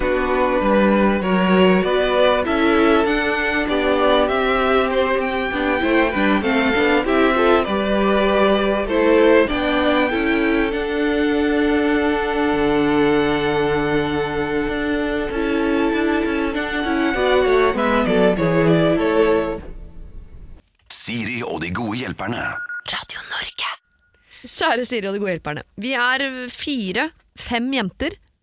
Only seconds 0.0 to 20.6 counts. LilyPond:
<<
  \new Staff \with { instrumentName = "violin" } { \time 4/4 \tempo 4 = 98 b'2 cis''4 d''4 | e''4 fis''4 d''4 e''4 | c''8 g''2 f''4 e''8~ | e''8 d''2 c''4 g''8~ |
g''4. fis''2~ fis''8~ | fis''1~ | fis''4 a''2 fis''4~ | fis''4 e''8 d''8 cis''8 d''8 cis''4 | }
  \new Staff \with { instrumentName = "violin" } { \time 4/4 fis'4 b'4 ais'4 b'4 | a'2 g'2~ | g'4. c''8 b'8 a'4 g'8 | a'8 b'2 a'4 d''8~ |
d''8 a'2.~ a'8~ | a'1~ | a'1 | d''8 cis''8 b'8 a'8 gis'4 a'4 | }
  \new Staff \with { instrumentName = "viola" } { \time 4/4 d'2 fis'2 | e'4 d'2 c'4~ | c'4 d'8 e'8 d'8 c'8 d'8 e'8 | f'8 g'2 e'4 d'8~ |
d'8 e'4 d'2~ d'8~ | d'1~ | d'4 e'2 d'8 e'8 | fis'4 b4 e'2 | }
  \new Staff \with { instrumentName = "cello" } { \time 4/4 b4 g4 fis4 b4 | cis'4 d'4 b4 c'4~ | c'4 b8 a8 g8 a8 b8 c'8~ | c'8 g2 a4 b8~ |
b8 cis'4 d'2~ d'8~ | d'8 d2.~ d8 | d'4 cis'4 d'8 cis'8 d'8 cis'8 | b8 a8 gis8 fis8 e4 a4 | }
>>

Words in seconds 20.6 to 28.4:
Siri og de gode hjelperne. Radio Norge. Kjære Siri og de gode hjelperne. Vi er fire-fem jenter